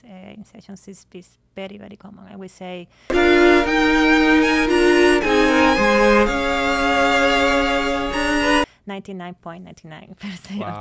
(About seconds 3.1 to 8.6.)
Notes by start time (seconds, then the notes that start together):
3.10 D4 F4 A#4 F5
3.64 D#4 G5
4.41 G#5
4.67 D4 F4 A#5
5.21 C4 D#4 G#4 G#5
5.48 A#4
5.75 G#3 G#4 C5
6.25 C#4 C#5 F5
8.12 D4 A#5
8.41 B4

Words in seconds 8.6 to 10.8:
99.99% wow.